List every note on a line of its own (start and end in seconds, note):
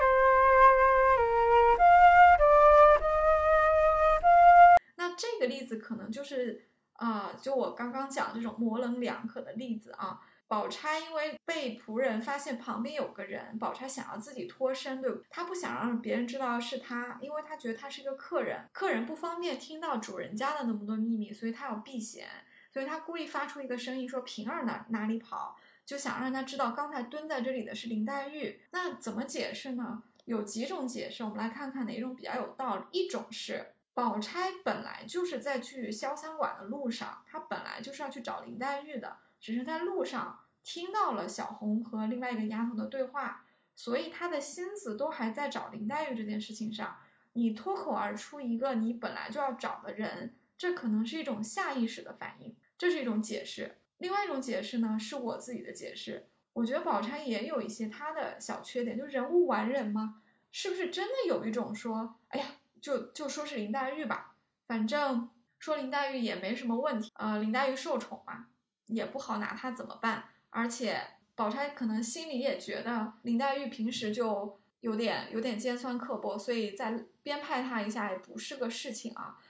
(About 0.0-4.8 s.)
0.00 1.16 C5
1.16 1.76 A#4
1.78 2.38 F5
2.38 2.98 D5
2.99 4.19 D#5
4.22 4.77 F5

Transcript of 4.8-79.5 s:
那这个例子可能就是啊，就我刚刚讲这种模棱两可的例子啊。宝钗因为被仆人发现旁边有个人，宝钗想要自己脱身，对？她不想让别人知道是她，因为她觉得她是一个客人，客人不方便听到主人家的那么多秘密，所以她要避嫌。所以他故意发出一个声音说：“平儿哪哪里跑？”就想让他知道刚才蹲在这里的是林黛玉。那怎么解释呢？有几种解释，我们来看看哪种比较有道理。一种是宝钗本来就是在去潇湘馆的路上，她本来就是要去找林黛玉的，只是在路上听到了小红和另外一个丫头的对话，所以她的心思都还在找林黛玉这件事情上。你脱口而出一个你本来就要找的人，这可能是一种下意识的反应，这是一种解释。另外一种解释呢，是我自己的解释。我觉得宝钗也有一些她的小缺点，就人无完人嘛，是不是真的有一种说，哎呀，就就说是林黛玉吧，反正说林黛玉也没什么问题，呃，林黛玉受宠嘛，也不好拿她怎么办。而且宝钗可能心里也觉得林黛玉平时就。有点有点尖酸刻薄，所以再编排他一下也不是个事情啊。